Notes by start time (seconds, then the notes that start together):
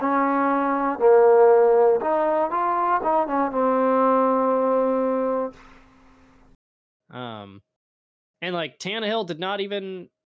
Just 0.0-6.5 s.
0.00 C#4
0.99 A#3
2.01 D#4
2.50 F4
3.03 D#4
3.27 C#4
3.51 C4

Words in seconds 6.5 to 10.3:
Um and like Tannehill did not even